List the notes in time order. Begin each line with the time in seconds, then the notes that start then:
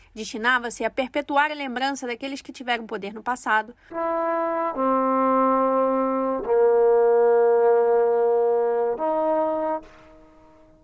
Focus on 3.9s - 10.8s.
3.90 E4
4.75 C4
6.44 A#3
8.97 D#4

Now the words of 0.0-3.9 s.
Destinava-se a perpetuar a lembrança daqueles que tiveram poder no passado,